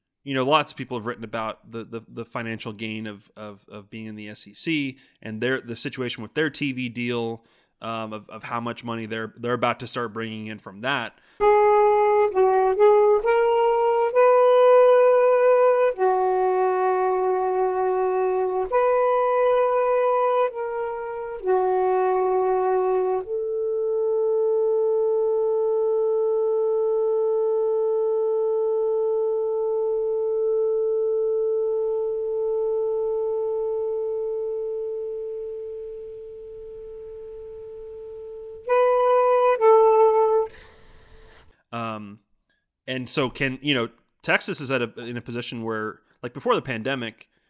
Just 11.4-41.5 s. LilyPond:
\new Staff \with { instrumentName = "saxophone" } { \time 4/4 \tempo 4 = 66 gis'4 fis'8 gis'8 ais'4 b'4~ | b'4 fis'2. | b'2 ais'4 fis'4~ | fis'4 a'2.~ |
a'1~ | a'1~ | a'1~ | a'2 b'4 a'4 | }